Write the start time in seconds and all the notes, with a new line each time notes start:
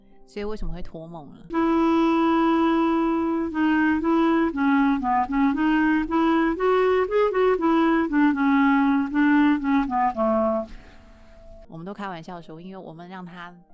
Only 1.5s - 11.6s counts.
1.50 E4
3.51 D#4
4.00 E4
4.52 C#4
5.00 B3
5.28 C#4
5.53 D#4
6.08 E4
6.56 F#4
7.08 G#4
7.31 F#4
7.58 E4
8.08 D4
8.32 C#4
9.10 D4
9.59 C#4
9.87 B3
10.14 A3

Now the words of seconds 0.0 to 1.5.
所以为什么会托梦了？